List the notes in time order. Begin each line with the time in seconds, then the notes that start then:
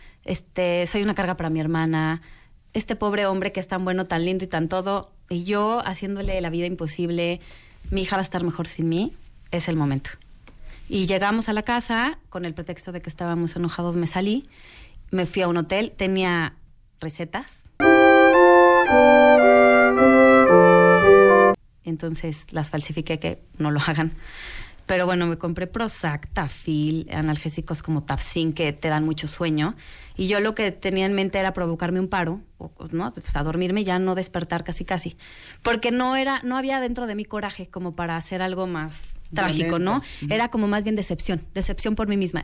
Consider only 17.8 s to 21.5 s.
17.80 E4 G4 C5 G5
18.32 F4 A5
18.86 B3 D4 D5 G5
19.37 G4 F5
19.94 C4 C5 E5
20.46 F3 A4 D5
21.02 G3 G4 B4
21.28 F4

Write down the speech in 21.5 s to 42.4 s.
entonces las falsifiqué que no lo hagan. Pero bueno, me compré Prozac, Tafil, analgésicos como Tapsin que te dan mucho sueño. Y yo lo que tenía en mente era provocarme un paro, o, ¿no? O sea, dormirme y ya no despertar casi casi. Porque no era, no había dentro de mí coraje como para hacer algo más trágico, ¿no? Era como más bien decepción, decepción por mí misma.